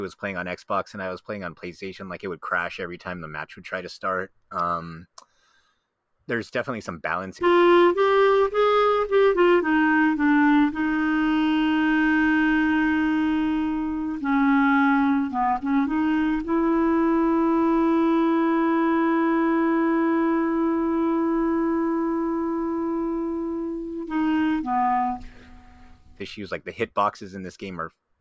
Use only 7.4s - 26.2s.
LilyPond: \new Staff \with { instrumentName = "clarinet" } { \time 4/4 \tempo 4 = 108 f'4 g'4 gis'4 g'8 f'8 | dis'4 d'4 dis'2~ | dis'1~ | dis'16 cis'2 b8 cis'8 dis'8.~ |
dis'16 e'2.~ e'8.~ | e'1~ | e'1~ | e'2 dis'4 b4 | }